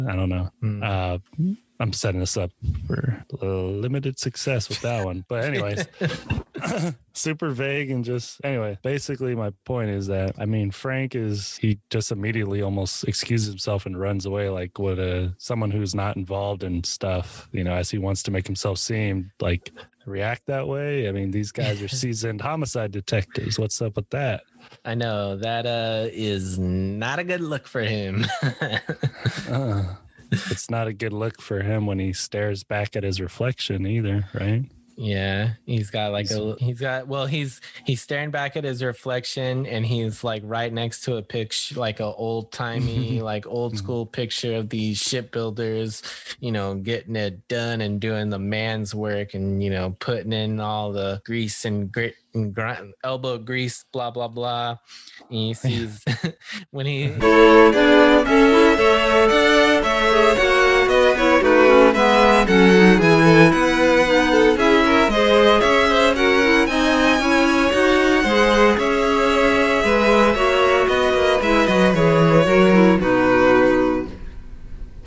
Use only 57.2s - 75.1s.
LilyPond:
<<
  \new Staff \with { instrumentName = "violin" } { \time 4/4 \tempo 4 = 114 cis''4 d''4 e''2 | fis''4 e''4 fis''4 dis''8 cis''8 | b'4 e''4 fis''4 gis''4 | fis''2 e''4 dis''4 |
e''4 fis''4 gis''2 | fis''2 e''2~ | e''2 dis''4 e''8 dis''8 | cis''2 b'2 | }
  \new Staff \with { instrumentName = "violin" } { \time 4/4 a'4 gis'4 a'4 cis''4 | d''4 cis''2 b'4 | fis'4 b'4 a'4 gis'8 a'8 | b'4. a'8 gis'8 ais'8 c''4 |
cis''8 c''8 ais'4 dis''4 cis''4~ | cis''4 c''4 cis''2 | b'4 cis''4 b'2~ | b'4 ais'4 fis'2 | }
  \new Staff \with { instrumentName = "clarinet" } { \time 4/4 e'4 d'4 cis'8 e'8 a'4~ | a'4. gis'8 fis'4. e'8 | dis'8 cis'8 b4 cis'8 dis'8 e'4~ | e'4 dis'4 e'4 gis'4~ |
gis'4 fis'8 e'8 dis'4 e'4 | fis'4 gis'2.~ | gis'4 fis'2 e'8 fis'8 | gis'4 fis'8 e'8 dis'2 | }
  \new Staff \with { instrumentName = "cello" } { \time 4/4 a4 b4 cis'4 a4 | d'4 a4 ais4 b4 | a4 gis4 fis4 e4 | b2 cis'4 gis4 |
cis'2 c'4 cis'4 | dis'4 gis4 cis'2 | gis4 ais4 b8 ais8 gis8 fis8 | e4 fis4 b,2 | }
>>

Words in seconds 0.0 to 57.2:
I don't know. Hmm. Uh, I'm setting this up for a limited success with that one. But anyways, super vague and just anyway. Basically, my point is that I mean Frank is he just immediately almost excuses himself and runs away like what a someone who's not involved in stuff. You know, as he wants to make himself seem like react that way. I mean, these guys are seasoned homicide detectives. What's up with that? I know that uh, is not a good look for him. Uh, it's not a good look for him when he stares back at his reflection either, right? Yeah, he's got like a he's got well he's he's staring back at his reflection and he's like right next to a picture like a old timey like old school mm-hmm. picture of these shipbuilders, you know, getting it done and doing the man's work and you know putting in all the grease and grit and grind, elbow grease, blah blah blah. And he sees when he, uh-huh.